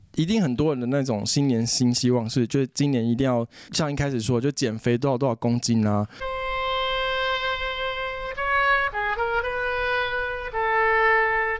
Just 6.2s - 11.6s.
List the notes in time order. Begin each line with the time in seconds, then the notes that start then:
6.20 C5
8.36 C#5
8.92 G#4
9.16 A#4
9.43 B4
10.52 A4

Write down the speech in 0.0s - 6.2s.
一定很多人的那种新年新希望是，就是今年一定要像一开始说，就减肥多少多少公斤啊！